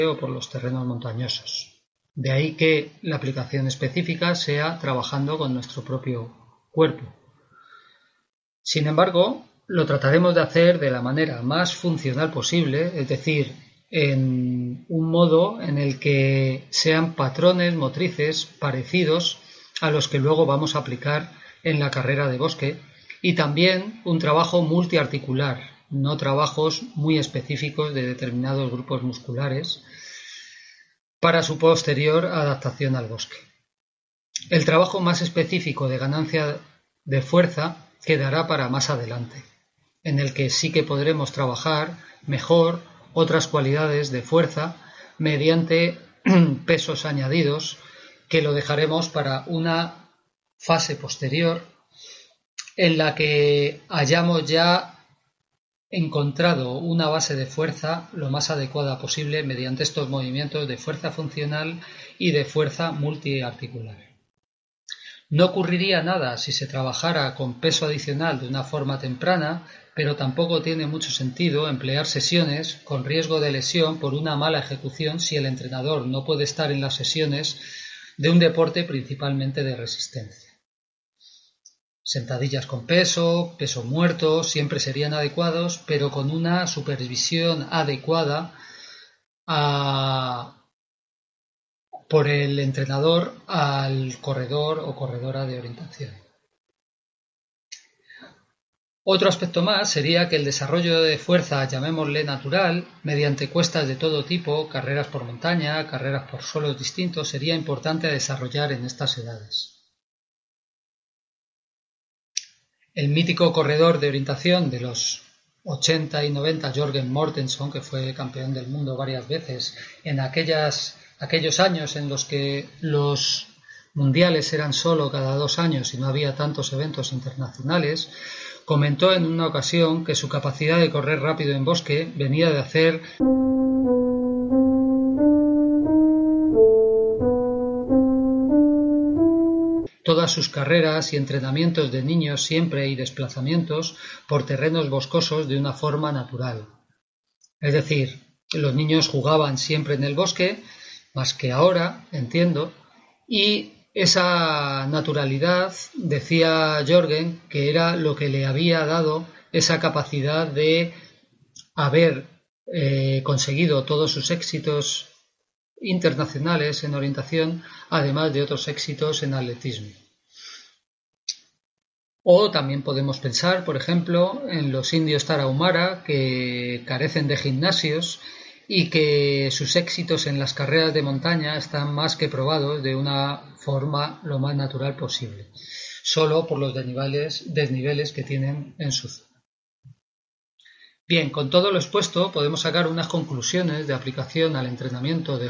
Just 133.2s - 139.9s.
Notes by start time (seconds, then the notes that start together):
133.20 C4
133.84 B3
134.49 C4
135.16 D4
135.85 D#4
136.52 A3
137.19 B3
137.88 C4
138.48 D4
139.16 E4